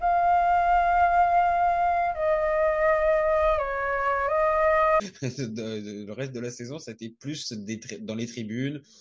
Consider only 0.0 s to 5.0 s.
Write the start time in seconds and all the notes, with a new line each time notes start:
0.00 F5
2.15 D#5
3.58 C#5
4.28 D#5